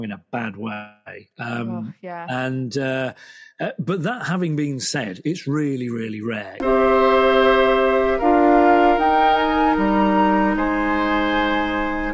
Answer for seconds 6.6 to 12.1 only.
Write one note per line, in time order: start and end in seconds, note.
6.60 8.18 C4
6.60 8.21 G4
6.60 8.18 C5
6.60 8.19 E5
8.18 8.97 D4
8.18 8.99 F4
8.18 10.55 A#4
8.18 8.98 F5
8.97 9.76 D#4
8.97 12.13 D#4
8.97 9.35 G5
9.35 9.74 G#5
9.76 10.55 G3
9.76 10.55 A#5
10.55 12.13 G#3
10.55 12.13 C5
10.55 12.13 G#5